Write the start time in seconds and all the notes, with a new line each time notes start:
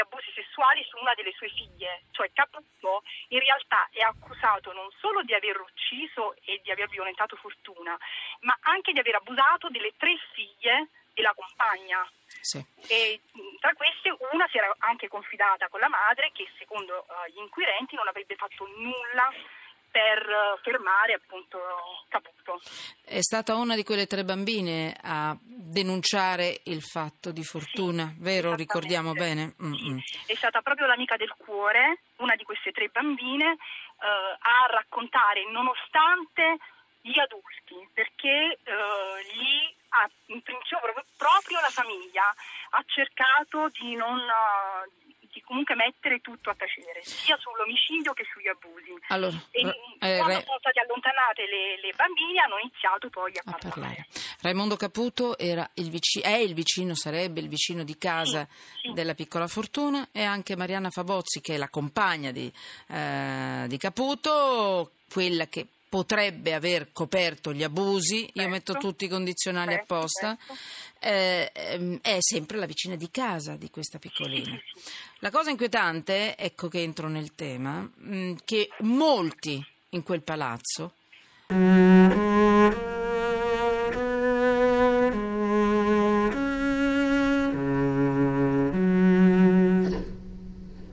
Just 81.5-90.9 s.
81.50 F#3
82.14 G#3
82.72 A#3
83.94 B3
85.12 G#3
86.32 C#4
87.54 C#3
88.72 F#3